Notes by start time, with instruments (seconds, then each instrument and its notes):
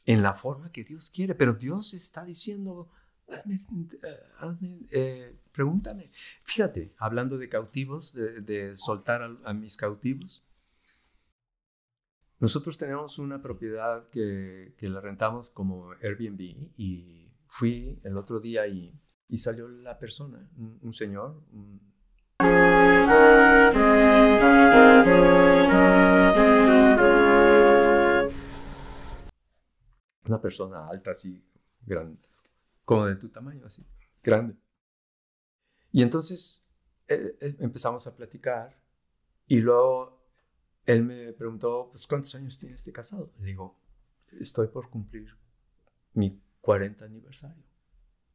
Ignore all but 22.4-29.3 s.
22.40 bassoon F3, viola C#4, trumpet G#4, clarinet G#5
23.06 bassoon D#3, trumpet A#4, clarinet F#5
23.72 bassoon G#3, viola C4, trumpet G#4, clarinet D#5
24.39 bassoon C#3, viola C#4, clarinet F5
24.71 bassoon D#3, viola C4
25.03 bassoon F3, viola C#4, clarinet C#5
25.67 bassoon F#3, trumpet A#4, clarinet D#5
26.33 bassoon G#3, viola C4, trumpet G#4
26.67 trumpet F#4
26.96 bassoon C#3, viola G#3, trumpet F4, clarinet C#5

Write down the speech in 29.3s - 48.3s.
una persona alta así, grande, como de tu tamaño, así, grande. Y entonces eh, eh, empezamos a platicar y luego él me preguntó, pues, ¿cuántos años tienes de casado? Le digo, estoy por cumplir mi 40 aniversario.